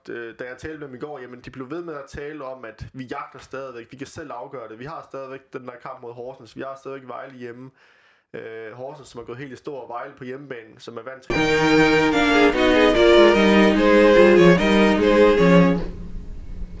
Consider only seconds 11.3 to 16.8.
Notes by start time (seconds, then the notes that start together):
11.30 D#3 D#4 A#4 G5
12.12 A#3 D4 F5
12.32 G#4
12.52 B3 D#4 F#4 D#5
12.74 G#4
12.93 A#3 F4 A#4 D5
13.16 G#3
13.34 G3 D#4 D#5
13.75 G#3 G#4 C5
14.14 G3 F4
14.37 F3 C#5
14.57 G3 D#4 A#4 D#5
14.96 G#3 G#4 C5
15.37 F3 C#4 C#5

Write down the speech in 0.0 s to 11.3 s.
Øh, da jeg talte med dem i går, jamen de blev ved med at tale om, at vi jagter stadigvæk, vi kan selv afgøre det. Vi har stadigvæk den der kamp mod Horsens, vi har stadigvæk Vejle hjemme. Øh, Horsens, som er gået helt i stor, og Vejle på hjemmebane, som er vandt